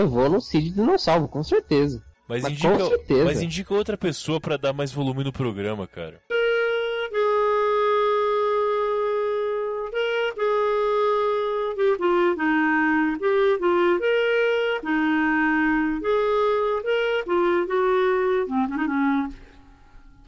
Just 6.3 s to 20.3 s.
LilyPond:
\new Staff \with { instrumentName = "clarinet" } { \time 4/4 \tempo 4 = 148 ais'2 gis'2~ | gis'1~ | gis'4 ais'4 gis'2~ | gis'4. g'8 f'4 dis'4~ |
dis'4 g'4 f'4 ais'4~ | ais'4 dis'2. | gis'2 ais'4 f'4 | fis'2 c'8 cis'16 dis'16 cis'4 | }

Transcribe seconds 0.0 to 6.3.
Eu vou no Cid do Não Salvo, com certeza. Mas, Mas indica, com certeza. mas indica outra pessoa pra dar mais volume no programa, cara.